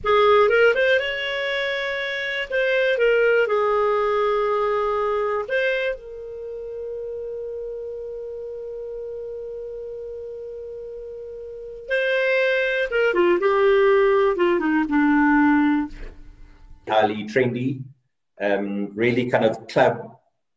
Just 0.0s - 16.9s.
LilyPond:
\new Staff \with { instrumentName = "clarinet" } { \time 4/4 \tempo 4 = 121 gis'4 ais'8 c''8 cis''2~ | cis''4 c''4 ais'4 gis'4~ | gis'2. c''4 | ais'1~ |
ais'1~ | ais'1 | c''2 ais'8 f'8 g'4~ | g'4 f'8 dis'8 d'2 | }